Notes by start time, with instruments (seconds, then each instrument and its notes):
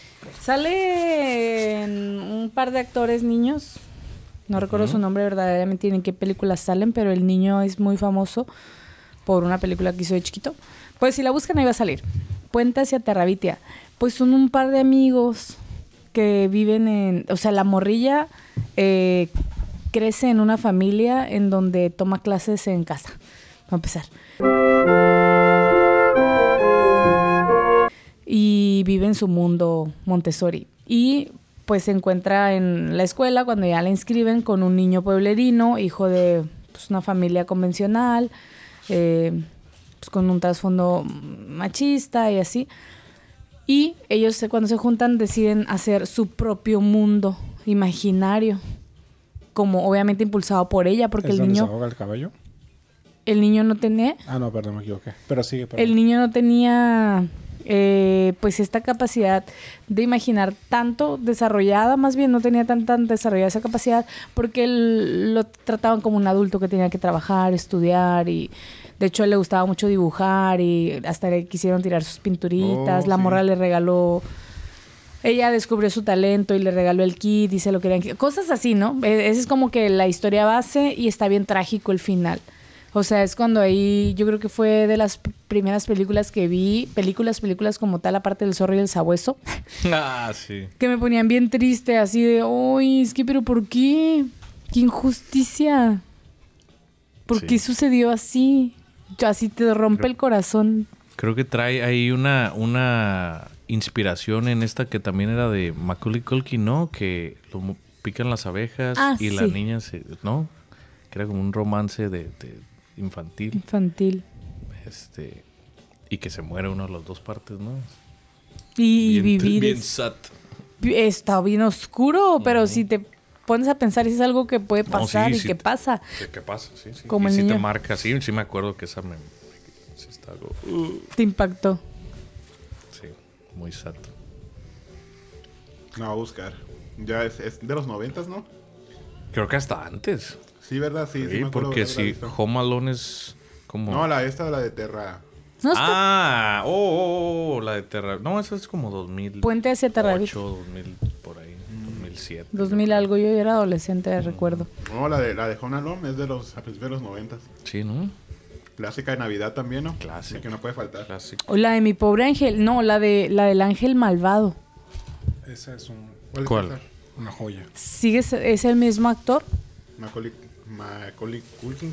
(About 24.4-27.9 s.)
24.40 tuba C4, trombone G4, horn C5, trumpet E5
24.82 tuba F3, trombone A4, trumpet F5
25.70 tuba F4
26.15 tuba C4, trombone E4, trumpet G5
26.36 tuba A#3
26.58 tuba G#3, trombone F4, trumpet G#5
26.80 tuba G3
27.04 tuba F3
27.45 tuba A#3, horn A#4, trumpet C#5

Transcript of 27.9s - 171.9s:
Y vive en su mundo Montessori. Y pues se encuentra en la escuela cuando ya la inscriben con un niño pueblerino, hijo de pues, una familia convencional, eh, pues, con un trasfondo machista y así. Y ellos se- cuando se juntan deciden hacer su propio mundo imaginario, como obviamente impulsado por ella, porque ¿Es el donde se niño, ahoga el caballo? el niño no tenía, Ah, no, perdón, me equivoqué. Pero sigue, perdón. el niño no tenía eh, pues esta capacidad de imaginar tanto desarrollada, más bien no tenía tan, tan desarrollada esa capacidad porque él lo trataban como un adulto que tenía que trabajar, estudiar y de hecho él le gustaba mucho dibujar y hasta le quisieron tirar sus pinturitas, Oh, la sí. morra le regaló ella descubrió su talento y le regaló el kit y se lo querían cosas así, ¿no? E- Esa es como que la historia base y está bien trágico el final. O sea, es cuando ahí yo creo que fue de las primeras películas que vi, películas, películas como tal, aparte del zorro y el sabueso, ah, sí. que me ponían bien triste, así de, uy, es que, pero ¿por qué? ¡Qué injusticia! ¿Por Sí. qué sucedió así? Así te rompe el corazón. Creo que trae ahí una, una inspiración en esta que también era de Macaulay Culkin, ¿no? Que lo pican las abejas Ah, y la sí. niña se... ¿No? Que era como un romance de, de infantil. Infantil. Este... Y que se muere uno de las dos partes, ¿no? Y, Bien vivir Bien sad. está bien oscuro, pero si te pones a pensar, si es algo que puede No, pasar sí, y sí que te- pasa. ¿Qué, qué pasa? Sí, sí. Como y el sí te niño. marca, sí, sí me acuerdo que esa me... Sí está algo... uh, Te impactó. sí, muy sad. No, a buscar. Ya es, es de los noventas, ¿no? Creo que hasta antes. Sí, ¿verdad? Sí, sí, Sí, me porque si visto. Home Alone es como... No, la esta, la de Terra. No, está Ah, oh, oh, oh, la de Terra. No, esa es como 2000. Puente hacia Terravita. 2000 por ahí, 2007. 2000 algo, yo era adolescente, recuerdo. No, la de, la de Home Alone es de los, a principios de los noventas. Sí, ¿no? Clásica de Navidad también, ¿no? Clásica. Que no puede faltar. Clásico. O la de mi pobre ángel, no, la de la del ángel malvado. Ese es un, es ¿Cuál? esa? una joya. ¿Sigue, es el mismo actor? Macaulay, Macaulay Culkin.